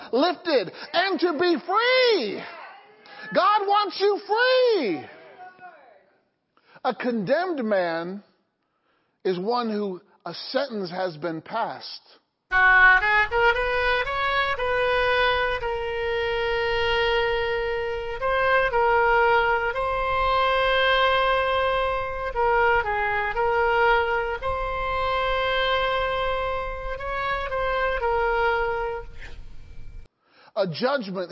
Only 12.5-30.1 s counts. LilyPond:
\new Staff \with { instrumentName = "oboe" } { \time 4/4 \tempo 4 = 116 fis'4 gis'8 ais'8 b'4 cis''4 | b'2 ais'2~ | ais'2. c''4 | ais'2 c''2~ |
c''2. ais'4 | gis'4 ais'2 c''4~ | c''1 | cis''4 c''4 ais'2 | }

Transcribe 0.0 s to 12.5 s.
lifted and to be free. God wants you free. A condemned man is one who a sentence has been passed,